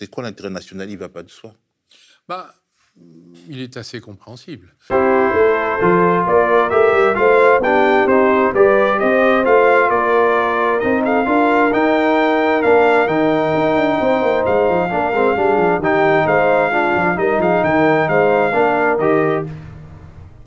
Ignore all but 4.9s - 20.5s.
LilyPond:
<<
  \new Staff \with { instrumentName = "trumpet" } { \time 4/4 \tempo 4 = 132 c''2. d''4 | e''4 f''4 g''4 c''4 | d''4 dis''4 f''4 d''4~ | d''4 dis''8 f''4. g''4~ |
g''4 f''4 g''2~ | g''4 f''2. | g''4 f''2 dis''8 f''8 | g''4 f''2 dis''4 | }
  \new Staff \with { instrumentName = "horn" } { \time 4/4 g'4 a'2 ais'4~ | ais'4 c''4 g'2 | b'4 c''2 ais'4~ | ais'4. a'8 ais'2~ |
ais'1 | c''2 ais'4 gis'4 | g'4 c''4 f'4 ais'8 gis'8 | ais'4 c''4 ais'2 | }
  \new Staff \with { instrumentName = "trombone" } { \time 4/4 e'2 f'2 | g'4 f'4 d'4 dis'4 | g'2 f'2~ | f'4 dis'4 f'4 dis'4~ |
dis'4 d'4 dis'2~ | dis'2 d'8 c'8 d'4 | dis'2 d'4 dis'4~ | dis'2 d'4 g'4 | }
  \new Staff \with { instrumentName = "tuba" } { \time 4/4 c'4 a4 f4 ais4 | a8 g8 a4 b4 c'4 | g4 c'4 a4 ais4~ | ais4 c'4 d'4 dis'4~ |
dis'4 ais4 dis4 dis'8 d'8 | c'8 ais8 gis8 f8 ais8 gis8 g8 f8 | dis4 gis4. f8 g8 f8 | dis4 gis4 ais4 dis4 | }
>>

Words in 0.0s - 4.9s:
C'est quoi l'intérêt national? Il va pas de soi. Bah, il est assez compréhensible.